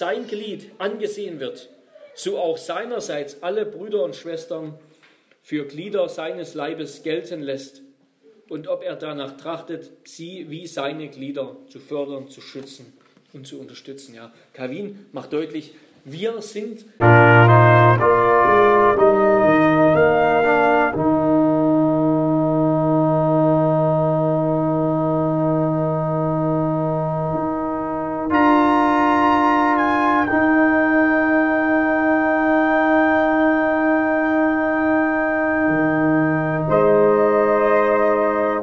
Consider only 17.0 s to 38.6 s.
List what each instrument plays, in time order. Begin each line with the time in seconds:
17.00 tuba A#2, trombone D4, horn F4, trumpet A#4
17.47 trombone D#4, trumpet C5
17.99 tuba A#3, trombone F4, horn A#4, trumpet D5
18.46 tuba G#3
18.96 tuba G3, trombone D#4, trumpet D#5
19.44 tuba D#3
19.94 tuba A#3, trumpet F5
20.43 trombone D4
20.93 tuba D#3, trombone D#4, trumpet G5
27.33 tuba D#4
28.30 tuba D4, trombone F4, trumpet A#5
29.77 trumpet G#5
30.25 trombone D#4, trumpet G5
30.32 tuba D#4
35.67 tuba D#3
36.68 tuba G#3, horn C5, trumpet D#5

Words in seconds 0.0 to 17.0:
sein Glied angesehen wird, so auch seinerseits alle Brüder und Schwestern für Glieder seines Leibes gelten lässt und ob er danach trachtet, sie wie seine Glieder zu fördern, zu schützen und zu unterstützen. Ja, Calvin macht deutlich, wir sind